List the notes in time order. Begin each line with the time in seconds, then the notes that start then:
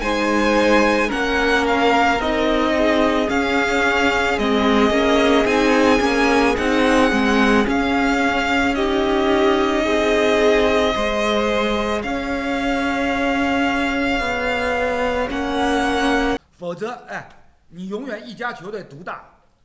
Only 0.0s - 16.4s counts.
0.00 G#3 D#4 C5 G#5
1.07 C#4 A#4 F#5
1.13 A#3
1.67 F5
2.19 C4 D#4 D#5
2.77 G#4
3.27 C#4 F5
4.37 G#3 C4 D#5
4.90 A#3 C#4
5.45 C4 D#4 G#5
5.99 A#3 C#4
6.57 C4 D#4 F#5
7.11 G#3 C4
7.65 C#4 F5
8.74 D#4 G4 D#5
9.84 C4 G#4
10.94 G#3 G#4 C5
12.02 C#4 C#5 F5
14.20 B3
15.28 A#3 C#4 F#5